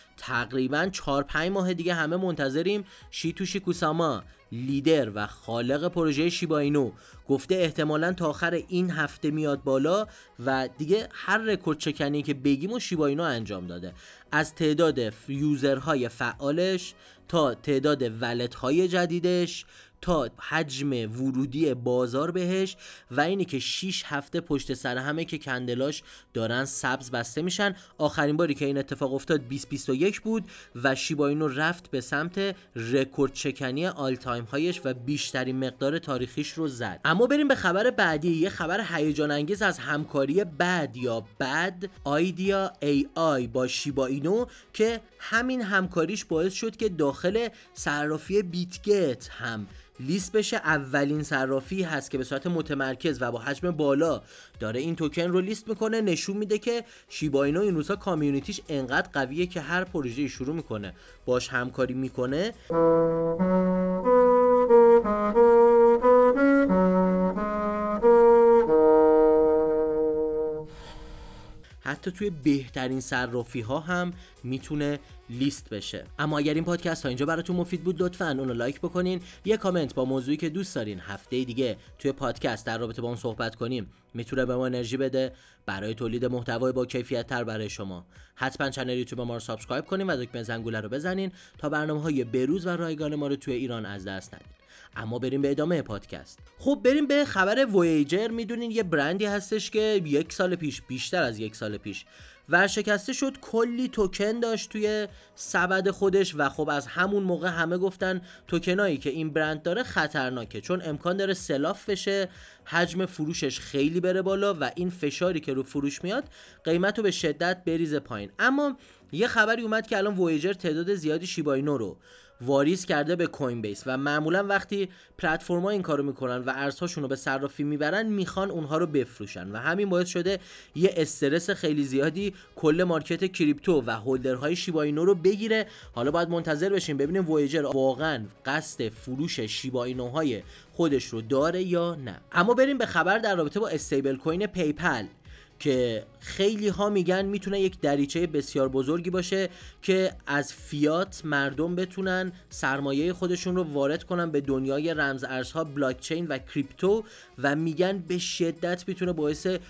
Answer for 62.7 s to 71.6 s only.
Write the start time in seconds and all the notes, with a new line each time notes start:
62.70 E3
63.37 F#3
64.02 B3
64.67 A#3
65.03 G#3
65.33 A#3
66.00 B3
66.34 C#4
66.68 F#3
67.34 G#3
68.00 A#3
68.66 D#3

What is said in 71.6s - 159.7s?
حتی توی بهترین صرافی ها هم می‌تونه لیست بشه. اما اگر این پادکست تا اینجا براتون مفید بود لطفا اونو like بکنین. یه کامنت با موضوعی که دوست دارین هفته دیگه توی پادکست در رابطه با اون صحبت کنیم می‌تونه به ما انرژی بده. برای تولید محتوای با کیفیت تر برای شما. حتما channel یوتیوب ما رو subscribe کنین و دکمه زنگوله رو بزنین تا برنامه های بروز و رایگان ما رو توی ایران از دست ندید اما بریم به ادامه پادکست. خب بریم به خبر وویجر می‌دونین یه برندی هستش که یک سال پیش بیشتر از یک سال پیش ورشکسته شد کلی توکن داشت توی سبد خودش و خب از همون موقع همه گفتن توکنایی که این برند داره خطرناکه چون امکان داره سلاف بشه حجم فروشش خیلی بره بالا و این فشاری که رو فروش میاد قیمت رو به شدت بریزه پایین. اما یه خبری اومد که الان وویجر تعداد زیادی شیباینو رو واریز کرده به کوین بیس و معمولا وقتی پلتفرم‌ها این کارو می‌کنن و ارزهاشون رو به صرافی می‌برن می‌خوان اونها رو بفروشن و همین باعث شده یه استرس خیلی زیادی کل مارکت کریپتو و هولدرهای شیباینو رو بگیره. حالا باید منتظر بشیم ببینیم وویجر واقعا قصد فروش شیباینوهای خودش رو داره یا نه. اما بریم به خبر در رابطه با stablecoin PayPal که خیلی ها میگن می‌تونه یک دریچه بسیار بزرگی باشه که از فیات مردم بتونن سرمایه خودشون رو وارد کنن به دنیای رمز ارزها بلاکچین و crypto و میگن به شدت می‌تونه باعث